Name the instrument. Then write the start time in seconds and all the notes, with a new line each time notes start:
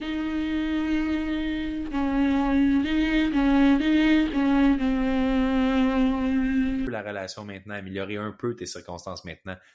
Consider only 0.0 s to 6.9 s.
viola
0.01 D#4
1.91 C#4
2.84 D#4
3.32 C#4
3.80 D#4
4.33 C#4
4.78 C4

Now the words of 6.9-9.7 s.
la relation maintenant, améliorer un peu tes circonstances maintenant,